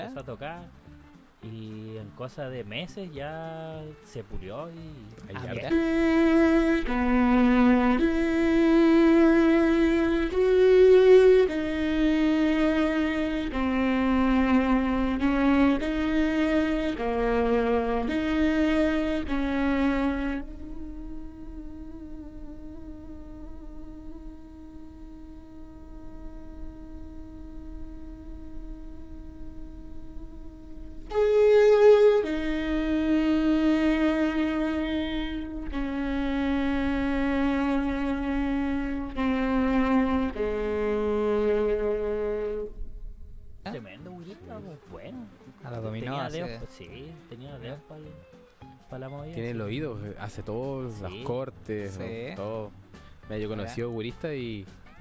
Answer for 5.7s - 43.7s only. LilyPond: \new Staff \with { instrumentName = "viola" } { \time 4/4 \tempo 4 = 52 e'4 b4 e'2 | fis'4 dis'4.~ dis'16 c'4~ c'16~ | c'16 cis'8 dis'4 ais4 dis'4 cis'16~ | cis'8. dis'2.~ dis'16~ |
dis'1~ | dis'2 gis'4 dis'4~ | dis'2 cis'2~ | cis'4 c'4 gis2 | }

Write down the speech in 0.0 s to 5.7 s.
empezó a tocar. Y en cosa de meses ya se pulió y Ah, ya.